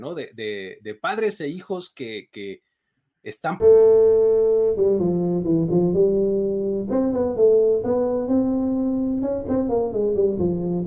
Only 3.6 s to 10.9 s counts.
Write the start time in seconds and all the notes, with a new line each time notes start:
3.60 A3
4.76 G3
4.99 F3
5.43 E3
5.70 F3
5.93 G3
6.90 C4
7.12 B3
7.36 A3
7.84 B3
8.27 C4
9.21 C#4
9.48 C4
9.69 A#3
9.92 G#3
10.15 G3
10.38 F3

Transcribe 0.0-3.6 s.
¿no? De, padres e hijos que, que, están